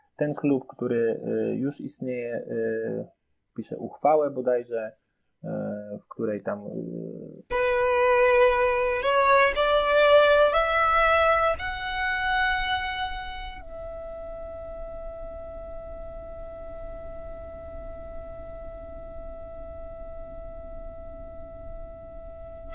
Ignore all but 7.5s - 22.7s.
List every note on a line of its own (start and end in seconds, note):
7.50 9.02 B4
9.02 9.52 C#5
9.55 10.53 D5
10.53 11.54 E5
11.58 13.61 F#5
13.61 22.74 E5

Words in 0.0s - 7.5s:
ten klub, który e, już istnieje, pisze uchwałę bodajże, w której tam